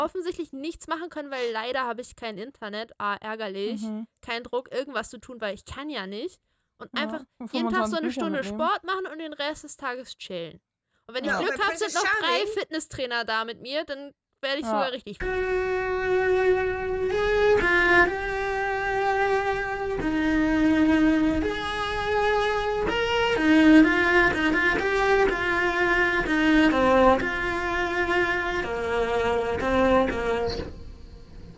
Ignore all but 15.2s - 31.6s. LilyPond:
\new Staff \with { instrumentName = "cello" } { \time 4/4 \tempo 4 = 125 fis'1 | gis'4 f'4 g'2~ | g'2 dis'2~ | dis'4 gis'2. |
ais'4 dis'4 f'4 dis'8 f'8 | g'4 f'2 dis'4 | c'4 f'2. | ais2 c'4 ais4 | }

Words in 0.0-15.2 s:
Offensichtlich nichts machen können, weil leider habe ich kein Internet. Ah, ärgerlich. Mhm. Kein Druck, irgendwas zu tun, weil ich kann ja nicht. Und Ja, einfach und jeden Tag so 25 eine Bücher Stunde mitnehmen. Sport machen und den Rest des Tages chillen. Und wenn Ja, ich bei Glück habe, sind noch drei Charming- Fitnesstrainer da mit mir, dann werde ich Ja. sogar richtig